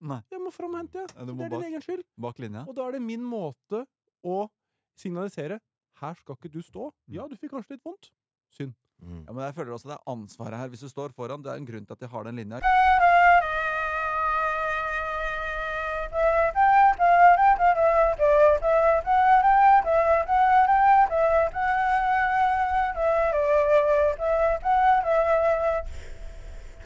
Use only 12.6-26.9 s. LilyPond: \new Staff \with { instrumentName = "flute" } { \time 4/4 \tempo 4 = 145 fis''4 f''4 dis''2~ | dis''1~ | dis''8 e''4 g''4 f''4 g''8 | f''8 e''4 d''4 e''4 fis''8~ |
fis''8 g''4 e''4 fis''4 g''8~ | g''8 e''4 fis''2~ fis''8~ | fis''4 e''4 d''2 | e''4 fis''4 e''2 | }